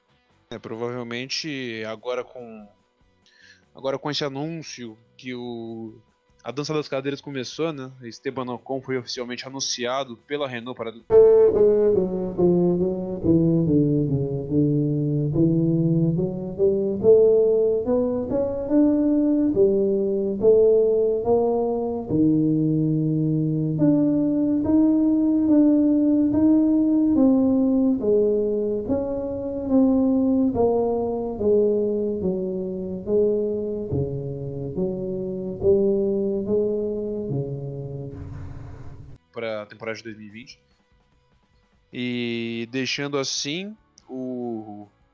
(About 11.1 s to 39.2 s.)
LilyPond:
\new Staff \with { instrumentName = "tuba" } { \time 4/4 \tempo 4 = 71 a8 gis8 fis8 f8 fis8 e8 d8 cis8 | d4 e4 fis8 g8 a4 | b8 cis'8 d'4 g4 a4 | ais4 dis2 d'4 |
dis'4 d'4 dis'4 c'4 | gis4 cis'4 c'4 ais4 | gis4 fis4 gis4 cis4 | fis4 g4 gis4 cis4 | }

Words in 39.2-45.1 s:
para a temporada de 2020. E deixando assim o,